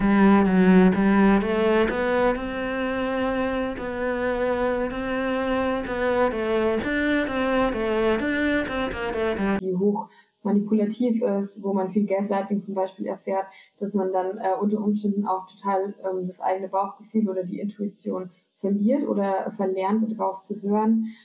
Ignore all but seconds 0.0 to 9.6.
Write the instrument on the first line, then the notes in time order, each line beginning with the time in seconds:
cello
0.00 G3
0.45 F#3
0.94 G3
1.41 A3
1.89 B3
2.35 C4
3.77 B3
4.90 C4
5.86 B3
6.31 A3
6.84 D4
7.27 C4
7.72 A3
8.19 D4
8.67 C4
8.92 A#3
9.13 A3
9.37 G3